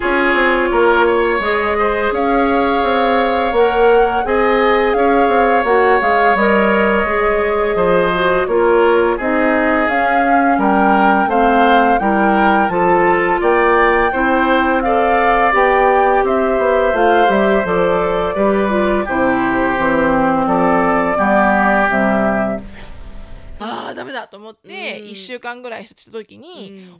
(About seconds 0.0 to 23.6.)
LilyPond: <<
  \new Staff \with { instrumentName = "flute" } { \time 4/4 \tempo 4 = 85 cis''2 dis''4 f''4~ | f''4 fis''4 gis''4 f''4 | fis''8 f''8 dis''2. | cis''4 dis''4 f''4 g''4 |
f''4 g''4 a''4 g''4~ | g''4 f''4 g''4 e''4 | f''8 e''8 d''2 c''4~ | c''4 d''2 e''4 | }
  \new Staff \with { instrumentName = "oboe" } { \time 4/4 gis'4 ais'8 cis''4 c''8 cis''4~ | cis''2 dis''4 cis''4~ | cis''2. c''4 | ais'4 gis'2 ais'4 |
c''4 ais'4 a'4 d''4 | c''4 d''2 c''4~ | c''2 b'4 g'4~ | g'4 a'4 g'2 | }
  \new Staff \with { instrumentName = "clarinet" } { \time 4/4 f'2 gis'2~ | gis'4 ais'4 gis'2 | fis'8 gis'8 ais'4 gis'4. fis'8 | f'4 dis'4 cis'2 |
c'4 e'4 f'2 | e'4 a'4 g'2 | f'8 g'8 a'4 g'8 f'8 e'4 | c'2 b4 g4 | }
  \new Staff \with { instrumentName = "bassoon" } { \time 4/4 cis'8 c'8 ais4 gis4 cis'4 | c'4 ais4 c'4 cis'8 c'8 | ais8 gis8 g4 gis4 f4 | ais4 c'4 cis'4 g4 |
a4 g4 f4 ais4 | c'2 b4 c'8 b8 | a8 g8 f4 g4 c4 | e4 f4 g4 c4 | }
>>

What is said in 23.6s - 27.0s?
あーダメだと思って、うん。1週間ぐらいした時に、うん。